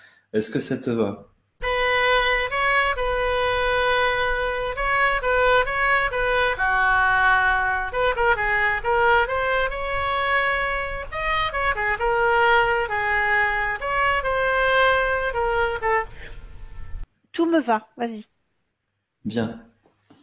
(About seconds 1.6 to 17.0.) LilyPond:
\new Staff \with { instrumentName = "oboe" } { \time 4/4 \tempo 4 = 133 b'2 cis''4 b'4~ | b'2. cis''4 | b'4 cis''4 b'4 fis'4~ | fis'2 b'8 ais'8 gis'4 |
ais'4 c''4 cis''2~ | cis''4 dis''4 cis''8 gis'8 ais'4~ | ais'4 gis'2 cis''4 | c''2~ c''8 ais'4 a'8 | }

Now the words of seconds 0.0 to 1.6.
Est-ce que ça te va?